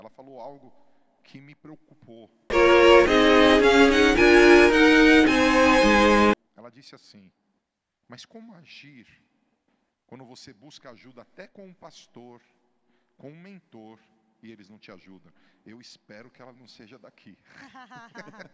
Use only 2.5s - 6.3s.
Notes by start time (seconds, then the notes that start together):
2.50 A#3 F4 A#4 C#5
3.06 C4 D#4 G#4 D#5
3.59 C#4 F5
3.90 D#4 F#5
4.14 D4 F4 A#4 G#5
4.70 D#4 F#5
5.26 C4 C5 G#5
5.82 G#3